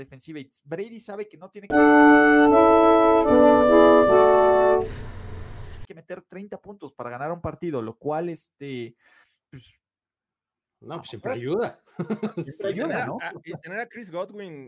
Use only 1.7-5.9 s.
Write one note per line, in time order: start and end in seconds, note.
1.70 2.48 D4
1.70 2.49 D4
1.70 3.66 A4
1.70 2.48 F#5
2.49 3.27 C#4
2.49 3.25 E4
2.49 3.24 E5
3.24 4.07 B3
3.24 3.64 D4
3.24 4.80 D5
3.66 4.05 E4
3.66 4.05 G#4
4.05 4.85 A3
4.05 4.84 F#4
4.05 4.83 A4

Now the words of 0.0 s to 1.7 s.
defensiva. Y Brady sabe que no tiene